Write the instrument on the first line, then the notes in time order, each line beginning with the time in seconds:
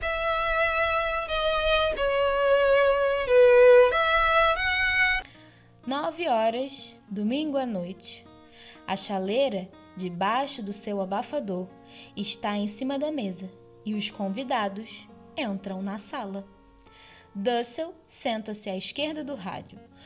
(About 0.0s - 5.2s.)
violin
0.01 E5
1.27 D#5
1.96 C#5
3.27 B4
3.91 E5
4.55 F#5